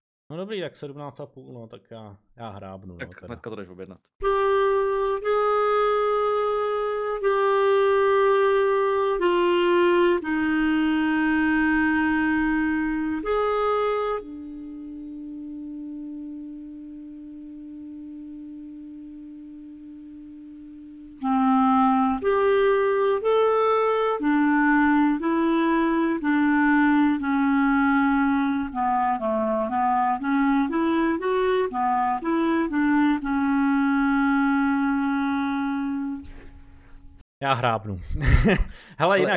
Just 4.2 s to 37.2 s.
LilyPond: \new Staff \with { instrumentName = "clarinet" } { \time 4/4 \tempo 4 = 60 g'4 gis'2 g'4~ | g'4 f'4 dis'2~ | dis'4 gis'4 d'2~ | d'1~ |
d'4 c'4 g'4 a'4 | d'4 e'4 d'4 cis'4~ | cis'8 b8 a8 b8 cis'8 e'8 fis'8 b8 | e'8 d'8 cis'2. | }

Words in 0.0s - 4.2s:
No dobrý, tak 17,5, no tak já, já hrábnu. Tak no, hnedka to jdeš objednat.